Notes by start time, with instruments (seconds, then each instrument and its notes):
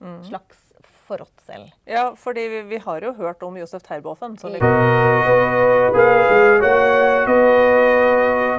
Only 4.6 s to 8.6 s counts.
4.60 tuba B2, trombone F#4, horn A#4, trumpet D#5
5.25 tuba B3, horn B4
5.93 tuba A#3, trombone G#4, trumpet F5
6.29 tuba G#3
6.59 tuba A#3, trombone F#4, horn C#5, trumpet F#5
7.26 tuba B3, horn B4, trumpet D#5